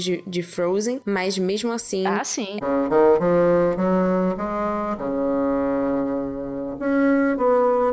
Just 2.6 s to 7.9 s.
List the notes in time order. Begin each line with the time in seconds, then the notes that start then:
2.60 C#3
2.89 D#3
3.19 F3
3.76 F#3
4.37 G#3
4.97 C#3
6.79 C#4
7.37 B3